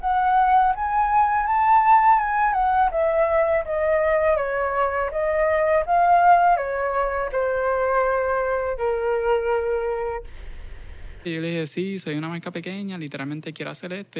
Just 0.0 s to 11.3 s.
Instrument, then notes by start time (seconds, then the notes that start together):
flute
0.00 F#5
0.75 G#5
1.46 A5
2.19 G#5
2.53 F#5
2.91 E5
3.65 D#5
4.36 C#5
5.11 D#5
5.86 F5
6.57 C#5
7.32 C5
8.77 A#4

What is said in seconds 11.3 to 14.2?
Y yo le dije, sí, soy una marca pequeña, literalmente quiero hacer esto.